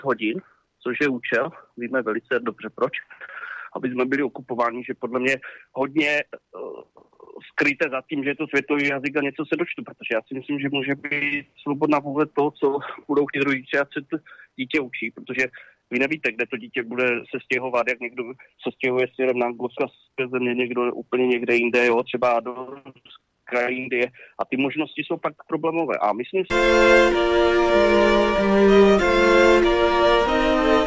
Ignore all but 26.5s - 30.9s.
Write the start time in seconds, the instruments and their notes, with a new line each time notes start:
26.50 cello A3, viola F4, violin C5 F5
27.10 cello A#3, violin A#4 D5
27.73 cello G#3
28.37 cello G3, viola G4
28.67 violin D#5
28.98 cello A3, viola F4, violin C5 F5
29.63 cello A#3, violin A#4 D5
30.25 cello C4, viola D#4, violin D#5
30.56 violin A4